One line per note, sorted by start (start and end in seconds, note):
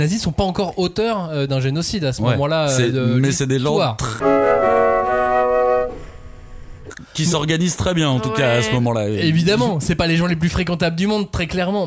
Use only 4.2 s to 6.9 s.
4.20 4.41 C#4
4.20 4.61 G#4
4.20 5.06 C#5
4.20 5.05 E5
4.41 4.63 B3
4.61 5.04 A#3
4.61 5.88 F#4
5.04 5.89 B3
5.04 5.91 B4
5.04 5.90 D#5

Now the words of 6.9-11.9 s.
qui s'organisent très bien en tout cas à ce moment-là. Évidemment, c'est pas les gens les plus fréquentables du monde, très clairement.